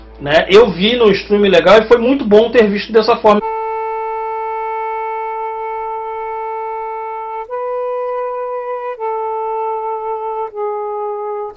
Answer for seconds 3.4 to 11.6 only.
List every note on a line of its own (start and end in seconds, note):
3.40 7.47 A4
7.48 8.97 B4
8.97 10.49 A4
10.50 11.52 G#4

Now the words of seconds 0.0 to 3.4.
Né? Eu vi no streaming legal e foi muito bom ter visto dessa forma.